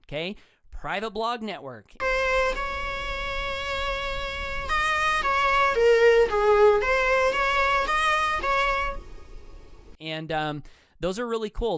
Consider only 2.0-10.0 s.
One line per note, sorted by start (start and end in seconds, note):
2.00 2.54 C5
2.55 4.69 C#5
4.69 5.22 D#5
5.22 5.75 C#5
5.75 6.28 A#4
6.29 6.81 G#4
6.81 7.33 C5
7.33 7.86 C#5
7.87 8.40 D#5
8.42 8.95 C#5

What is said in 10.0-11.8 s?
And um, those are really cool.